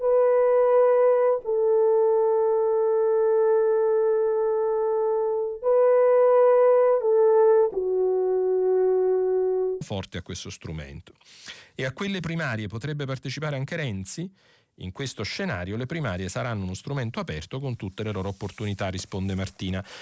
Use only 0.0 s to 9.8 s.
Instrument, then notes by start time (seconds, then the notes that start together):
horn
0.00 B4
1.44 A4
5.62 B4
7.01 A4
7.73 F#4